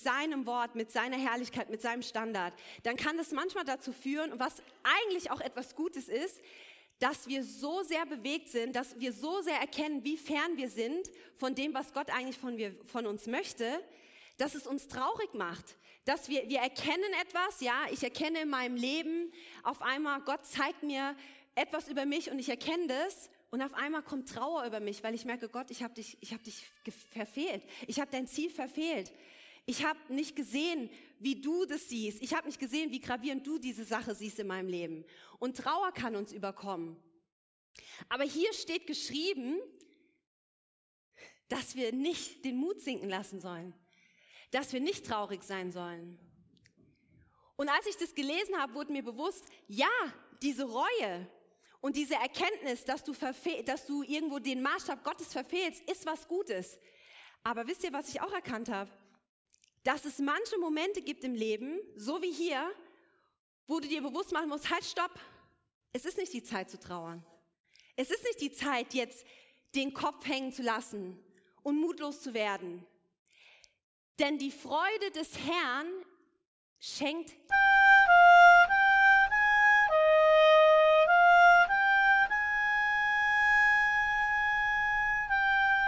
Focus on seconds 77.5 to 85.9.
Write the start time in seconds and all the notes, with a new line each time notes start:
77.50 G5
78.06 F5
78.68 G5
79.29 G#5
79.89 D#5
81.06 F5
81.68 G5
82.28 G#5
85.28 G5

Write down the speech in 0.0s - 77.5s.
seinem Wort, mit seiner Herrlichkeit, mit seinem Standard, dann kann das manchmal dazu führen, was eigentlich auch etwas Gutes ist, dass wir so sehr bewegt sind, dass wir so sehr erkennen, wie fern wir sind von dem, was Gott eigentlich von, wir, von uns möchte, dass es uns traurig macht, dass wir, wir erkennen etwas, ja, ich erkenne in meinem Leben auf einmal, Gott zeigt mir etwas über mich und ich erkenne das und auf einmal kommt Trauer über mich, weil ich merke, Gott, ich habe dich, ich habe dich verfehlt. Ich habe dein Ziel verfehlt. Ich habe nicht gesehen, wie du das siehst. Ich habe nicht gesehen, wie gravierend du diese Sache siehst in meinem Leben. Und Trauer kann uns überkommen. Aber hier steht geschrieben, dass wir nicht den Mut sinken lassen sollen, dass wir nicht traurig sein sollen. Und als ich das gelesen habe, wurde mir bewusst, ja, diese Reue, und diese Erkenntnis, dass du, dass du irgendwo den Maßstab Gottes verfehlst, ist was Gutes. Aber wisst ihr, was ich auch erkannt habe? Dass es manche Momente gibt im Leben, so wie hier, wo du dir bewusst machen musst, halt, stopp. Es ist nicht die Zeit zu trauern. Es ist nicht die Zeit, jetzt den Kopf hängen zu lassen und mutlos zu werden. Denn die Freude des Herrn schenkt